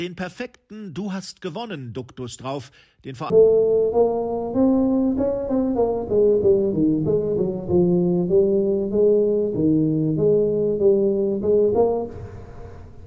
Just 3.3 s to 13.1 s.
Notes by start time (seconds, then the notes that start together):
3.30 A3
3.92 A#3
4.54 C4
5.17 C#4
5.48 C4
5.75 A#3
6.09 G#3
6.42 G3
6.72 D#3
7.05 G#3
7.37 F#3
7.69 F3
8.29 G3
8.91 G#3
9.54 D#3
10.16 G#3
10.79 G3
11.42 G#3
11.75 A#3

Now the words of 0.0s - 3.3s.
den perfekten Du hast gewonnen Duktus drauf, den vor